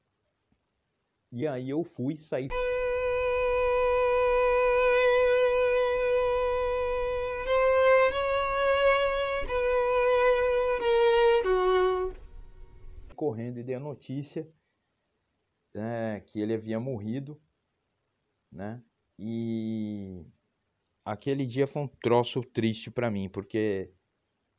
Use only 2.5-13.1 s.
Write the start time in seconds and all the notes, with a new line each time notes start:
2.50 B4
7.46 C5
8.11 C#5
9.48 B4
10.79 A#4
11.44 F#4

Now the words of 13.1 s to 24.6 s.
correndo e dei a notícia é, que ele havia morrido, né? E aquele dia foi um troço triste para mim, porque